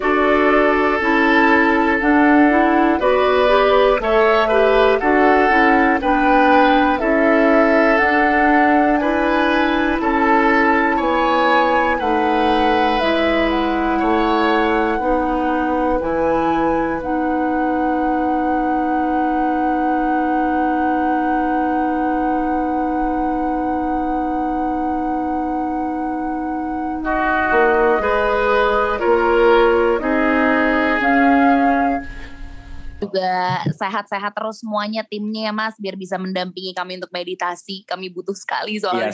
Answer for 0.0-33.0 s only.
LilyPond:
<<
  \new Staff \with { instrumentName = "flute" } { \time 4/4 \tempo 4 = 60 d''4 a''4 fis''4 d''4 | e''4 fis''4 g''4 e''4 | fis''4 gis''4 a''4 gis''4 | fis''4 e''8 fis''2~ fis''8 |
gis''4 fis''2.~ | fis''1~ | fis''2. dis''4~ | dis''4 cis''4 dis''4 f''4 | }
  \new Staff \with { instrumentName = "oboe" } { \time 4/4 a'2. b'4 | cis''8 b'8 a'4 b'4 a'4~ | a'4 b'4 a'4 cis''4 | b'2 cis''4 b'4~ |
b'1~ | b'1~ | b'2. fis'4 | b'4 ais'4 gis'2 | }
  \new Staff \with { instrumentName = "clarinet" } { \time 4/4 fis'4 e'4 d'8 e'8 fis'8 g'8 | a'8 g'8 fis'8 e'8 d'4 e'4 | d'4 e'2. | dis'4 e'2 dis'4 |
e'4 dis'2.~ | dis'1~ | dis'1 | gis'4 f'4 dis'4 cis'4 | }
  \new Staff \with { instrumentName = "bassoon" } { \time 4/4 d'4 cis'4 d'4 b4 | a4 d'8 cis'8 b4 cis'4 | d'2 cis'4 b4 | a4 gis4 a4 b4 |
e4 b2.~ | b1~ | b2.~ b8 ais8 | gis4 ais4 c'4 cis'4 | }
>>